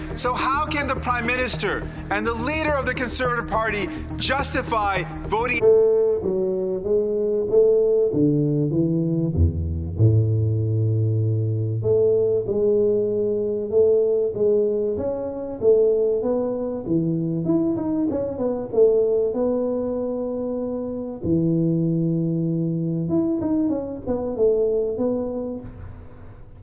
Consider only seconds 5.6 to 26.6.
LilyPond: \new Staff \with { instrumentName = "tuba" } { \time 4/4 \tempo 4 = 96 a4 fis4 gis4 a4 | d4 e4 e,4 a,4~ | a,2 a4 gis4~ | gis4 a4 gis4 cis'4 |
a4 b4 e4 e'8 dis'8 | cis'8 b8 a4 b2~ | b4 e2. | e'8 dis'8 cis'8 b8 a4 b4 | }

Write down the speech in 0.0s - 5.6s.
So, how can the Prime Minister and the leader of the Conservative Party justify voting